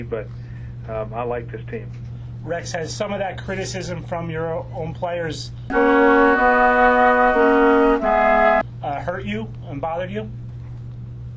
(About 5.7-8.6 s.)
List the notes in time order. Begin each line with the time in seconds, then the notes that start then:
5.70 A#3 C#4 F#4 C#5
6.35 B3 D#5
7.33 A#3 C#4
7.98 G#3 B3 G#4 E5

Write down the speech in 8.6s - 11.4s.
uh, hurt you and bothered you?